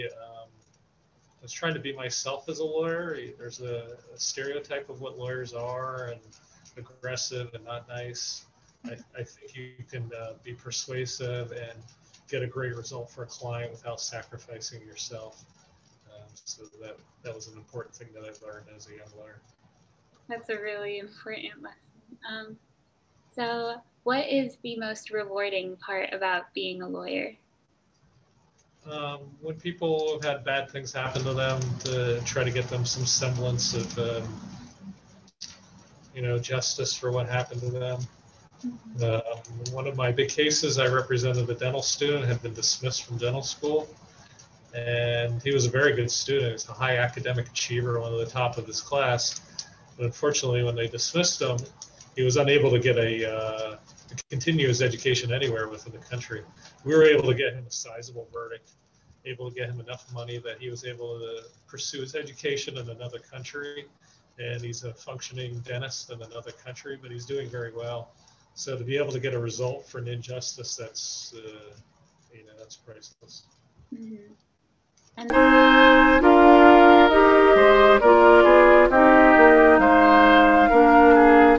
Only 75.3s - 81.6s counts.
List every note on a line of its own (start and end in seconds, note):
75.30 76.20 C4
75.30 76.20 D#4
75.30 76.21 C5
75.30 76.22 G#5
76.20 77.10 D4
76.20 77.09 F4
76.20 77.56 A#4
76.20 77.08 F5
77.08 77.55 D#4
77.08 78.01 G4
77.08 77.98 D#5
77.55 78.00 G#3
77.55 78.00 C5
77.99 78.43 A#3
77.99 78.92 F4
77.99 78.43 A#4
77.99 78.89 D5
78.43 78.88 B3
78.43 78.88 G#4
78.89 79.34 C4
78.89 80.71 D#4
78.89 79.80 G4
78.89 79.79 D#5
79.37 79.78 A#3
79.78 80.68 G#3
79.78 80.69 C5
79.78 81.58 F5
80.69 81.58 A#3
80.69 81.58 D4
80.69 81.14 A#4
81.14 81.58 G#4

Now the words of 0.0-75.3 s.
um, I was trying to be myself as a lawyer. There's a, a stereotype of what lawyers are and aggressive and not nice. I, I think you can uh, be persuasive and get a great result for a client without sacrificing yourself. Um, so that that was an important thing that I learned as a young lawyer. That's a really important lesson. Um, so, what is the most rewarding part about being a lawyer? Um, when people have had bad things happen to them, to try to get them some semblance of, um, you know, justice for what happened to them. Mm-hmm. Um, one of my big cases, I represented a dental student had been dismissed from dental school, and he was a very good student. He was a high academic achiever, one of the top of his class. But unfortunately, when they dismissed him, he was unable to get a uh, to continue his education anywhere within the country. We were able to get him a sizable verdict, able to get him enough money that he was able to pursue his education in another country. And he's a functioning dentist in another country, but he's doing very well. So to be able to get a result for an injustice, that's uh, you know that's priceless. Mm-hmm. And